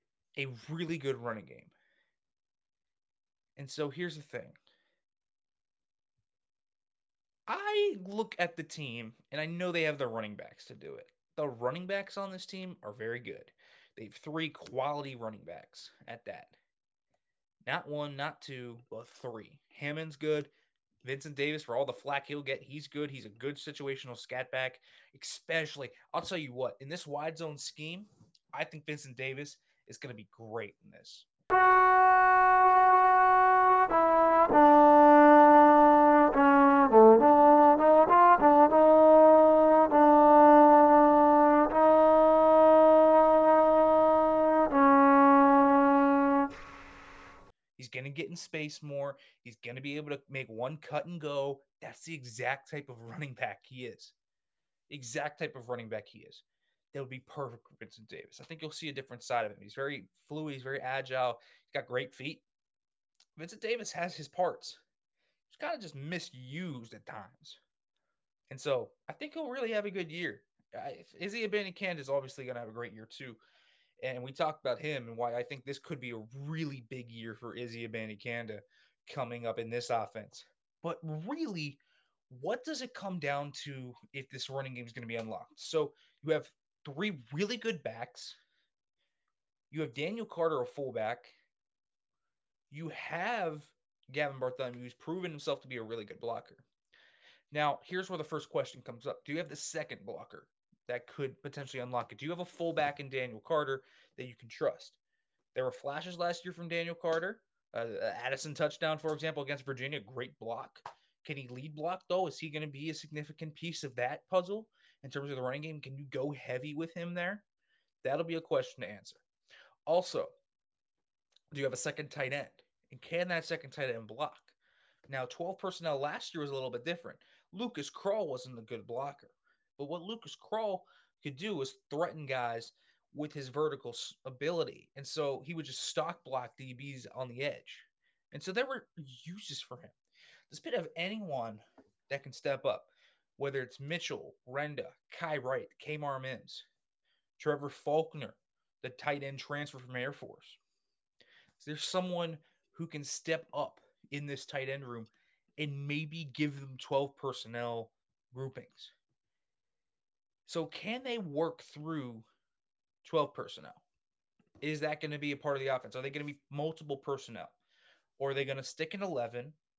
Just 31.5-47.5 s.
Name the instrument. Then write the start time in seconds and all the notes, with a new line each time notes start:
trombone
31.50 F#4
33.89 E4
34.52 D4
36.33 C#4
36.89 A3
37.19 D4
37.77 D#4
38.08 F4
38.39 D4
38.69 D#4
39.89 D4
41.70 D#4
44.70 C#4